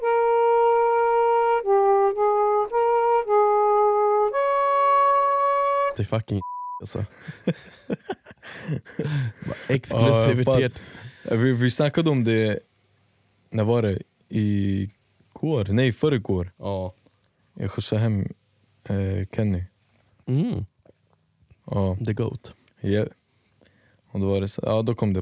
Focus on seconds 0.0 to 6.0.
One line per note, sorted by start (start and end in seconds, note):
0.00 1.62 A#4
1.62 2.13 G4
2.13 2.67 G#4
2.70 3.24 A#4
3.24 4.30 G#4
4.30 5.93 C#5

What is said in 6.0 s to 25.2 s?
till fucking alltså. Bara Exklusivitet. Vi, vi snackade om det, när var det? Igår? Nej, förrgår. Ja. Jag skjutsade hem eh, Kenny. Mm, Ja, the goat. ja. Och då, var det, så- ja, då kom det